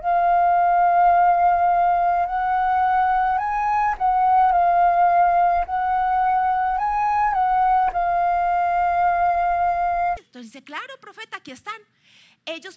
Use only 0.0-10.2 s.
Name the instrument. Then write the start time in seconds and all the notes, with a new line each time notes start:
flute
0.00 F5
2.25 F#5
3.38 G#5
3.98 F#5
4.52 F5
5.65 F#5
6.78 G#5
7.33 F#5
7.92 F5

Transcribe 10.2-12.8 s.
Entonces dice, claro, profeta, aquí están. Ellos